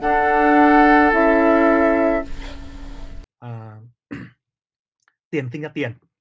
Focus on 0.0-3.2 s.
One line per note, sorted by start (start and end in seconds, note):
0.00 1.12 D4
0.00 1.11 D4
0.00 2.23 A4
0.00 1.11 F#5
1.11 2.23 C#4
1.11 2.22 E4
1.11 2.24 E5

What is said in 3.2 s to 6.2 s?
uh, tiền sinh ra tiền